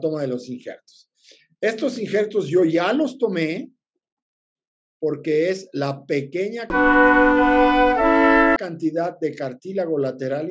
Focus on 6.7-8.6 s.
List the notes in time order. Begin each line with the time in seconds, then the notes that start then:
6.70 B3 D4 F#4 B4
7.36 B4 F#5
7.95 C#4 E4 A4 E5